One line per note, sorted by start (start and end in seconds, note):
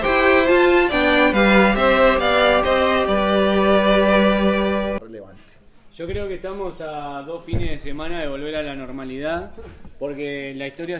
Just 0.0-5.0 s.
0.00 0.45 G4
0.00 0.86 C5
0.00 0.46 G5
0.06 0.49 E4
0.46 0.90 F4
0.46 0.92 F4
0.46 0.90 A5
0.88 1.32 B3
0.88 1.35 D4
0.88 1.31 D5
0.88 1.33 G5
1.31 1.75 G3
1.31 4.98 G4
1.31 1.74 B4
1.31 1.75 F5
1.75 2.19 C4
1.75 2.20 C5
1.75 2.18 E5
2.19 2.62 B3
2.19 2.63 D5
2.19 2.62 F5
2.63 3.06 C4
2.63 3.06 C5
2.63 3.07 D#5
3.06 4.98 G3
3.06 4.98 B4
3.06 4.98 D5